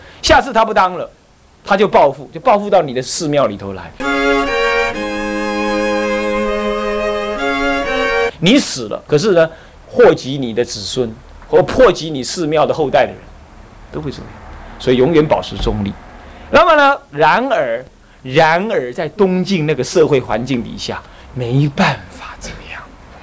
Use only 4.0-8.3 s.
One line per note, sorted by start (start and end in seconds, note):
4.00 4.47 C#4
4.00 4.47 G#4
4.00 4.94 C#5
4.00 4.45 F5
4.45 4.94 A#3
4.45 4.91 A#4
4.45 4.92 G5
4.91 7.35 G#3
4.91 6.43 D#4
4.91 7.38 C5
4.91 6.45 G#5
6.44 7.83 G#4
6.44 7.38 D#5
7.35 7.82 C#4
7.35 8.30 C#5
7.35 7.84 F5
7.84 8.07 C4
7.84 8.30 A#4
7.84 8.30 G5
8.07 8.30 A#3